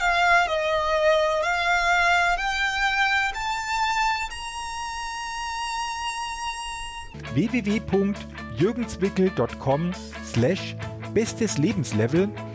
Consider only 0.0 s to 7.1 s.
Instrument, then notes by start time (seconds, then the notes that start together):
violin
0.00 F5
0.47 D#5
1.42 F5
2.37 G5
3.34 A5
4.30 A#5